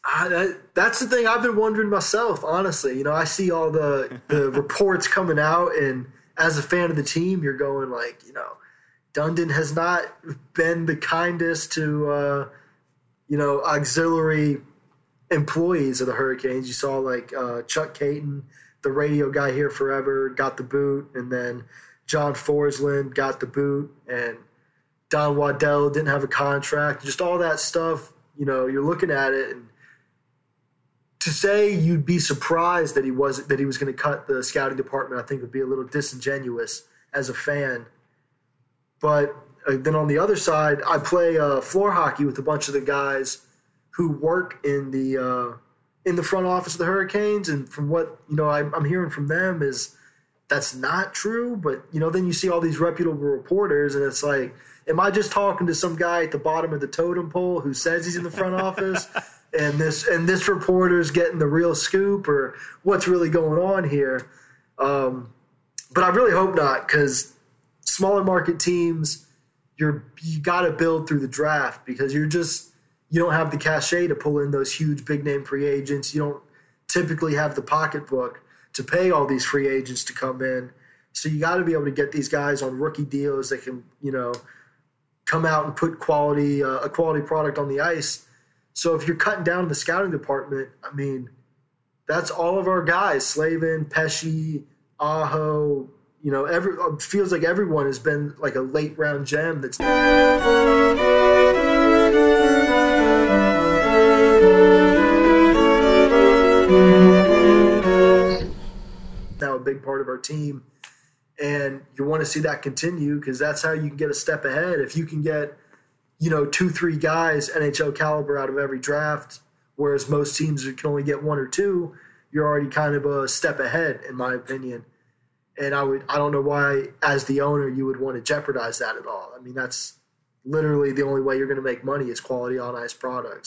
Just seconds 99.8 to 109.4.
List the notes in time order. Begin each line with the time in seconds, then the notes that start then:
99.80 B3 D4 B4 G5
100.37 A#3 C#4 C#5 F#5
100.65 E5
100.96 B3 F#4 B4 D5
101.54 C#4 E4 E5
101.82 A4
102.11 D4 F#5
102.38 C#4
102.65 B3 B4
102.98 A3
103.26 G3 E5
103.53 E3
103.80 A3 C#4 A4
104.38 F#3 D4 A4
104.94 G#3 E4 B4
105.26 E4
105.52 A3 C#4 C#5
105.81 F#4 D5
106.08 A#3 G4 E5
106.38 F#4
106.64 F#3 B3 D5
107.25 B2 G#3 F4
107.81 F#3 A#3 F#4 C#5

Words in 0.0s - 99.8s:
that, that's the thing I've been wondering myself. Honestly, you know, I see all the the reports coming out, and as a fan of the team, you're going like, you know, Dundon has not been the kindest to. Uh, you know, auxiliary employees of the Hurricanes. You saw like uh, Chuck Kaiton, the radio guy here forever, got the boot, and then John Forslund got the boot and Don Waddell didn't have a contract. Just all that stuff, you know, you're looking at it and to say you'd be surprised that he was that he was going to cut the scouting department, I think would be a little disingenuous as a fan. But uh, then on the other side, I play uh, floor hockey with a bunch of the guys who work in the uh, in the front office of the Hurricanes, and from what you know, I'm, I'm hearing from them is that's not true. But you know, then you see all these reputable reporters, and it's like, am I just talking to some guy at the bottom of the totem pole who says he's in the front office? and this and this reporter's getting the real scoop or what's really going on here. Um, but I really hope not because smaller market teams, you're you got to build through the draft because you're just you don't have the cachet to pull in those huge big name free agents. You don't typically have the pocketbook to pay all these free agents to come in. So you got to be able to get these guys on rookie deals that can you know come out and put quality uh, a quality product on the ice so if you're cutting down the scouting department, I mean, that's all of our guys: Slavin, Pesce, Aho. You know, every uh, feels like everyone has been like a late round gem that's